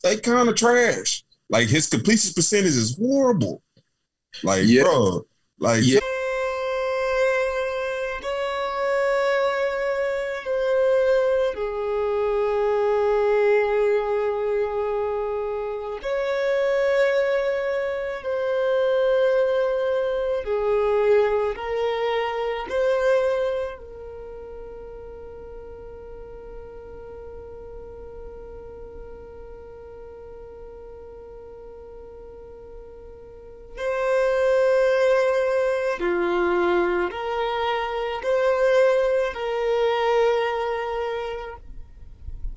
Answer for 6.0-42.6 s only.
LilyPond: \new Staff \with { instrumentName = "violin" } { \time 4/4 \tempo 4 = 54 c''2 cis''2 | c''4 gis'2.~ | gis'4 cis''2 c''4~ | c''4 gis'4 ais'4 c''4 |
ais'1~ | ais'1~ | ais'4 c''2 f'4 | ais'4 c''4 ais'2 | }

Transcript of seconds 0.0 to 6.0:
they kind of trash. Like his completion percentage is horrible. Like, Yeah. bro, like Yeah.